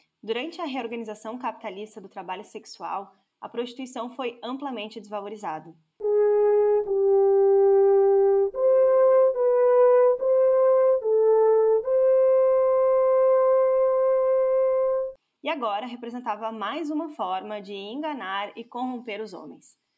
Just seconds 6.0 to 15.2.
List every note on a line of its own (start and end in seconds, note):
6.00 6.83 G#4
6.86 8.53 G4
8.53 9.34 C5
9.34 10.17 B4
10.19 11.01 C5
11.01 11.83 A4
11.83 15.16 C5